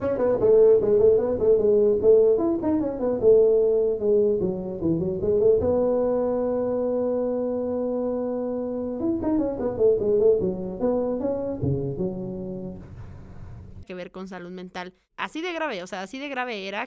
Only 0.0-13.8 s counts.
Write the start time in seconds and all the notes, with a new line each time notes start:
0.00 C#4
0.18 B3
0.40 A3
0.81 G#3
0.99 A3
1.17 B3
1.39 A3
1.58 G#3
2.01 A3
2.38 E4
2.62 D#4
2.80 C#4
2.99 B3
3.20 A3
3.99 G#3
4.40 F#3
4.81 E3
4.99 F#3
5.21 G#3
5.40 A3
5.60 B3
9.00 E4
9.22 D#4
9.38 C#4
9.59 B3
9.77 A3
9.99 G#3
10.19 A3
10.40 F#3
10.80 B3
11.19 C#4
11.62 C#3
11.97 F#3